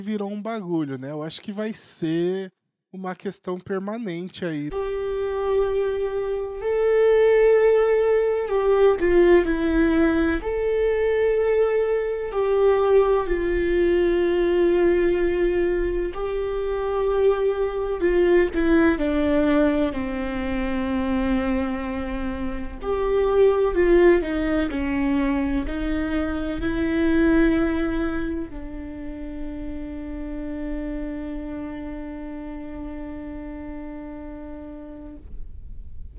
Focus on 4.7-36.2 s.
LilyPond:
\new Staff \with { instrumentName = "viola" } { \time 4/4 \tempo 4 = 63 g'2 a'2 | g'8 f'8 e'4 a'2 | g'4 f'2. | g'2 f'8 e'8 d'4 |
c'2. g'4 | f'8 dis'8 cis'4 dis'4 e'4~ | e'4 d'2.~ | d'1 | }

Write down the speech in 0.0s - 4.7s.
virou um bagulho, né? Eu acho que vai ser uma questão permanente aí